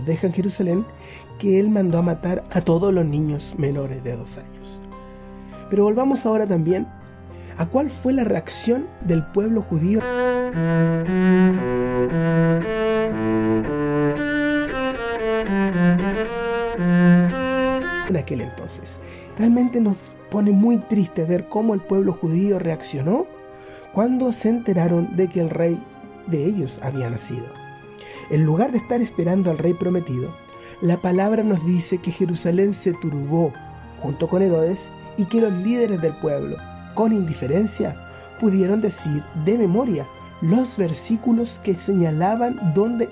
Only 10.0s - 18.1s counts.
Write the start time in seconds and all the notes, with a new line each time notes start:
10.00 B3
10.53 E3
11.06 F#3
11.57 B2
12.10 E3
12.62 A3
13.11 A2
13.66 D3
14.16 D4
14.71 C4
14.95 A#3
15.19 A3
15.47 G3
15.72 F3
16.01 G3
16.14 A3
16.25 A#3
16.77 F3
17.30 C4
17.82 F4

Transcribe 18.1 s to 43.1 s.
en aquel entonces. Realmente nos pone muy triste ver cómo el pueblo judío reaccionó cuando se enteraron de que el rey de ellos había nacido. En lugar de estar esperando al rey prometido, la palabra nos dice que Jerusalén se turbó junto con Herodes y que los líderes del pueblo, con indiferencia, pudieron decir de memoria los versículos que señalaban dónde